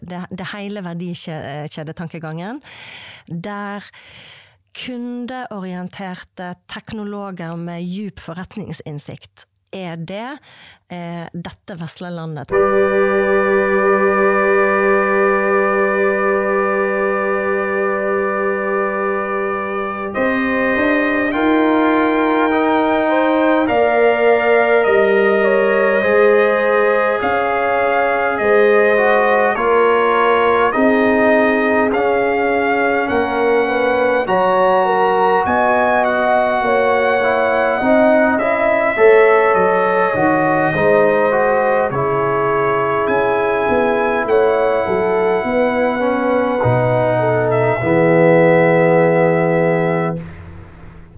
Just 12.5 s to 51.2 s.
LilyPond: <<
  \new Staff \with { instrumentName = "trumpet" } { \time 4/4 \tempo 4 = 51 d''1~ | d''2~ d''8 dis''4 g''8~ | g''4. f''4 dis''4.~ | dis''8 f''4 dis''4 cis''4 dis''8~ |
dis''8 f''4 fis''4 ais''4 gis''8 | fis''2 e''4 dis''4~ | dis''4 cis''4 gis''4 fis''4~ | fis''4.~ fis''16 e''2~ e''16 | }
  \new Staff \with { instrumentName = "horn" } { \time 4/4 b'1~ | b'2~ b'8 c''4 ais'8~ | ais'4 c''8 d''4 dis''8 cis''8 c''8~ | c''8 cis''4 c''4 ais'4 gis'8~ |
gis'4. ais'8 b'8 cis''8 ais'8 dis''8~ | dis''8 cis''4 dis''4 cis''4. | c''4 gis'2 cis''8 a'8 | b'4. a'8 gis'2 | }
  \new Staff \with { instrumentName = "trombone" } { \time 4/4 g'1~ | g'2.~ g'8 f'8~ | f'8 dis'4 ais'2 gis'8~ | gis'2 fis'8 f'4 dis'8~ |
dis'8 cis'2 fis'4.~ | fis'4 e'8 dis'8 e'8 a'4 fis'8 | dis'8 fis'8 e'2.~ | e'8 cis'8 dis'4 b2 | }
  \new Staff \with { instrumentName = "tuba" } { \time 4/4 g1~ | g2~ g8 c'8 d'8 dis'8~ | dis'4. ais4 g4 gis8~ | gis8 cis'4 gis4 ais4 c'8~ |
c'8 cis'4 ais4 fis4 b8~ | b8 ais4 c'8 cis'8 a8 fis8 dis8 | gis4 cis4 cis'8 b8 a8 fis8 | b4 b,4 e2 | }
>>